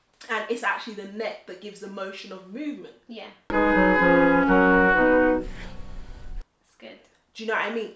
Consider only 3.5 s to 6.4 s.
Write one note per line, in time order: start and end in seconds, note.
3.50 3.75 G#3
3.50 3.97 D#4
3.50 4.46 G#4
3.50 4.46 B4
3.75 3.98 F#3
3.97 4.46 F3
3.97 4.91 C#4
4.46 4.94 F#3
4.46 5.42 F#4
4.46 4.93 A#4
4.93 5.42 B2
4.93 5.40 D#4
4.93 5.41 B4